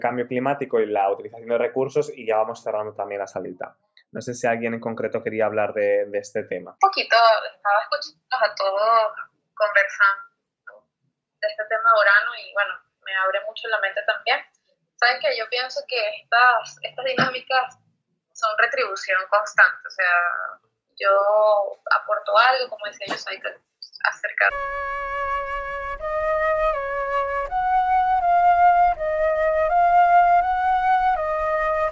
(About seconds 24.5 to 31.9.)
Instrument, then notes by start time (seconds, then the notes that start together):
flute
24.50 C#5
25.99 D#5
26.73 C#5
27.48 F#5
28.20 F5
28.96 D#5
29.69 F5
30.41 F#5
31.16 D#5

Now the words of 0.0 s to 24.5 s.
cambio climático y la utilización de recursos y ya vamos cerrando también la salita. No sé si alguien en concreto quería hablar de, de este tema. Un poquito, estaba escuchando a todos conversando de este tema de Urano y bueno, me abre mucho la mente también sabes que yo pienso que estas, estas dinámicas son retribución constante, o sea, yo aporto algo, como decía yo, acerca